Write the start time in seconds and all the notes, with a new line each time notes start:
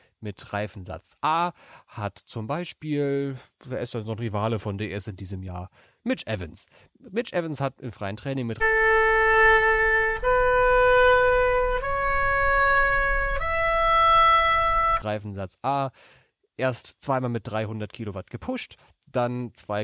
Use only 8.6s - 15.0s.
8.60 A4
10.22 B4
11.81 C#5
13.39 E5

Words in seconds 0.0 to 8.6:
mit Reifensatz A hat zum Beispiel, wer ist denn so ein Rivale von DS in diesem Jahr? Mitch Evans. Mitch Evans hat im freien Training mit